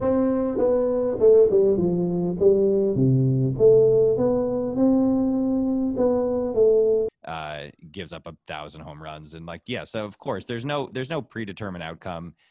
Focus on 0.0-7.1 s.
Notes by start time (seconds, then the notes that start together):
0.00 C4
0.58 B3
1.19 A3
1.50 G3
1.77 F3
2.39 G3
2.95 C3
3.58 A3
4.17 B3
4.76 C4
5.96 B3
6.54 A3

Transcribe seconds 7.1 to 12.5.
uh, gives up a thousand home runs. And like yeah, so of course there's no there's no predetermined outcome,